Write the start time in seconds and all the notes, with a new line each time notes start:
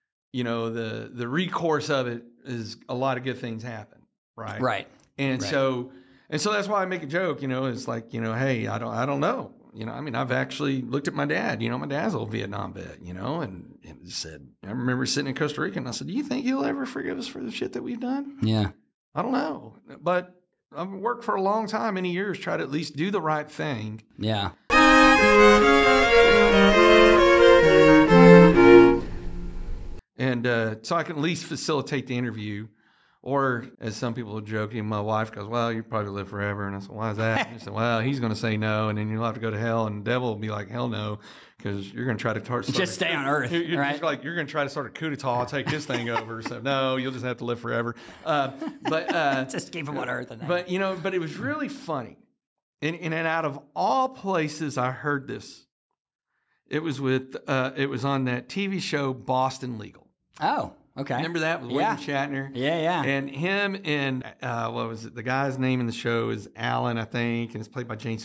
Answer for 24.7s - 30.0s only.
24.70 C4 D#4 D#5 G#5
25.15 G#3 G#4 C5
25.39 F#5
25.60 C#4 C#5 F5
25.83 C4
26.03 A#3 A#4
26.30 G#3
26.51 G3 D#5
26.71 A3 F4 C5
27.17 A#3 A#4 C#5
27.39 C5
27.62 D#3 F#4 C#5
27.84 D#4
28.07 F3 C4 A4 C5
28.29 C#4
28.39 D#4
28.51 A#2 C#4 F4 A#4